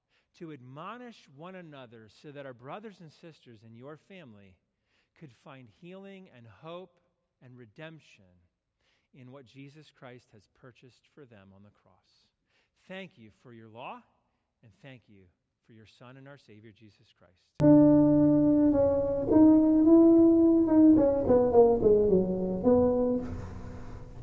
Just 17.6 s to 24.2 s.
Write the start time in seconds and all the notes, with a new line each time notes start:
17.60 D4
18.71 C#4
19.31 D#4
19.84 E4
20.67 D#4
20.96 C#4
21.27 B3
21.52 A#3
21.82 G#3
22.08 F#3
22.63 B3